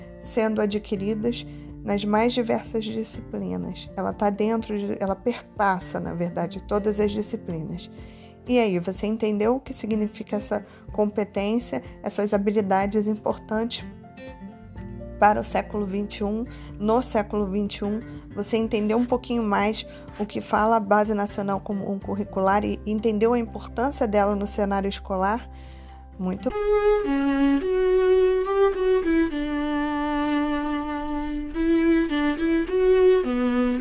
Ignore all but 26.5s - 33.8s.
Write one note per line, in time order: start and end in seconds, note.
26.50 27.04 G#4
27.04 27.60 C#4
27.60 28.44 F#4
28.44 28.73 G4
28.74 29.02 F#4
29.03 29.30 E4
29.30 31.54 D4
31.54 32.09 E4
32.09 32.37 D4
32.38 32.66 E4
32.68 33.23 F#4
33.23 33.79 B3